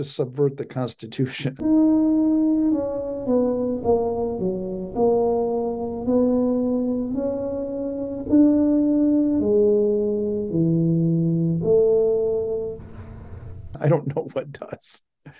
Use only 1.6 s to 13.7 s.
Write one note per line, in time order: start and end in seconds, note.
1.60 2.71 D#4
2.71 3.26 C#4
3.26 3.81 B3
3.83 4.38 A#3
4.38 4.94 F#3
4.95 6.05 A#3
6.05 7.14 B3
7.14 8.25 C#4
8.29 9.39 D4
9.39 10.49 G#3
10.49 11.61 E3
11.63 12.74 A3